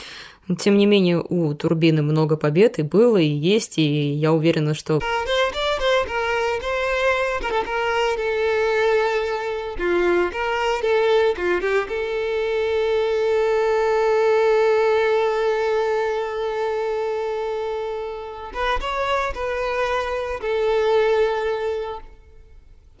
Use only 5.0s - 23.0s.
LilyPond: \new Staff \with { instrumentName = "violin" } { \time 4/4 \tempo 4 = 113 ais'8 c''8 d''8 c''8 ais'4 c''4~ | c''8 ais'16 a'16 ais'4 a'2~ | a'4 f'4 ais'4 a'4 | f'8 g'8 a'2.~ |
a'1~ | a'1~ | a'4. b'8 cis''4 b'4~ | b'4 a'2. | }